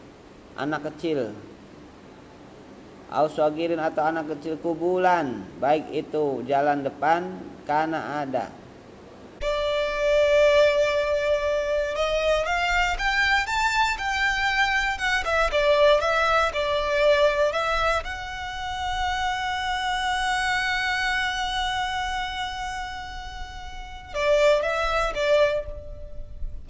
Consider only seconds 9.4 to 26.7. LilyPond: \new Staff \with { instrumentName = "violin" } { \time 4/4 \tempo 4 = 118 d''1~ | d''4 dis''4 f''4 g''4 | a''4 g''2 fis''8 e''8 | d''4 e''4 d''2 |
e''4 fis''2.~ | fis''1~ | fis''1~ | fis''4 d''4 e''4 d''4 | }